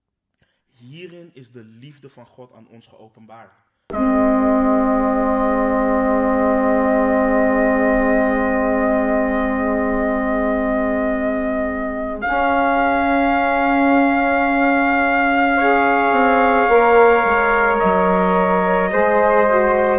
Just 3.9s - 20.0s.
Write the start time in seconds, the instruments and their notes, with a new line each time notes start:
3.90 bassoon G#3, saxophone C4, flute G#4, trumpet D#5
12.21 saxophone C#4, bassoon C#4, trumpet F5
15.56 saxophone G#4, flute C#5
16.11 bassoon C4
16.68 bassoon A#3, saxophone A#4
17.24 bassoon G#3
17.79 bassoon F#3, trumpet D#5
18.89 bassoon G#3, saxophone G#4, flute C5
19.48 saxophone F#4